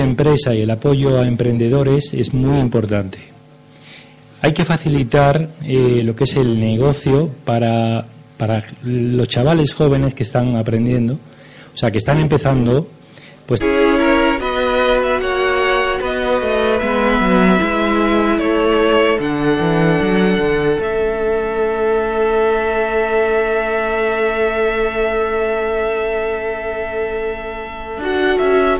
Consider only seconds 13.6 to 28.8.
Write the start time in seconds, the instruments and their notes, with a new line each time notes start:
13.60 cello C#4, viola E4, violin G#4 C#5
13.99 violin A#4
14.38 cello B3, viola F#4, violin B4 D#5
15.02 violin E5
15.19 cello A#3, violin C#5 F#5
15.99 cello B3, violin B4 D#5
16.41 cello A3
16.79 cello G#3, viola B3, violin E5
17.20 cello F#3
17.59 cello G#3, viola E4
18.38 cello A3, violin A4 C#5
19.18 cello D3, viola D4, violin F#5
19.59 cello E3
20.01 cello F#3
20.38 cello D3
20.79 cello A3, viola C#4, violin E5
27.97 cello D4, viola F#4, violin F#5
28.38 cello C#4, violin E5